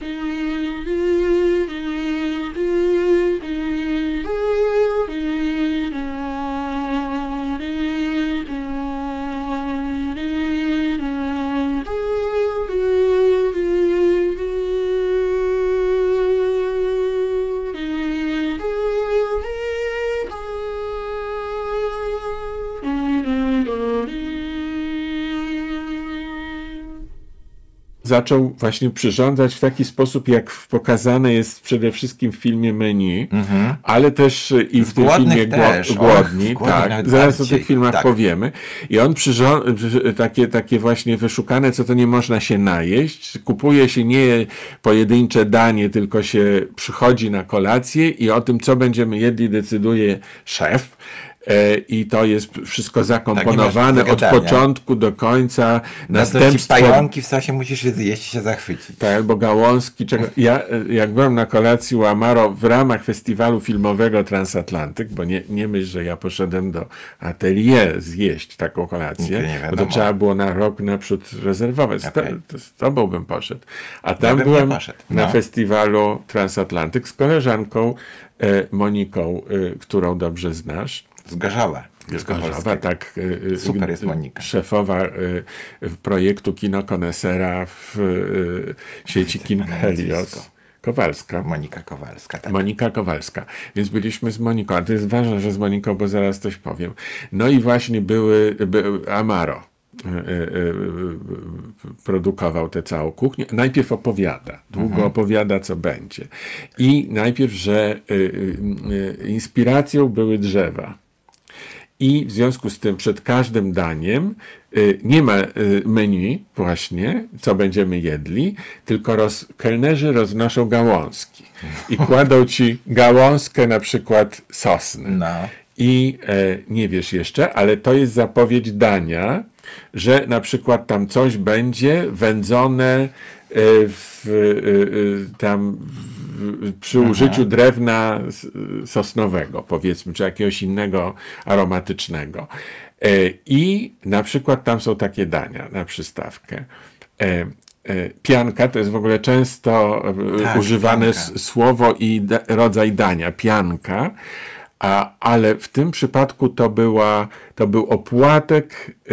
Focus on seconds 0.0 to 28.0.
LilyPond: \new Staff \with { instrumentName = "viola" } { \time 4/4 \tempo 4 = 71 dis'4 f'4 dis'4 f'4 | dis'4 gis'4 dis'4 cis'4~ | cis'4 dis'4 cis'2 | dis'4 cis'4 gis'4 fis'4 |
f'4 fis'2.~ | fis'4 dis'4 gis'4 ais'4 | gis'2. cis'8 c'8 | ais8 dis'2.~ dis'8 | }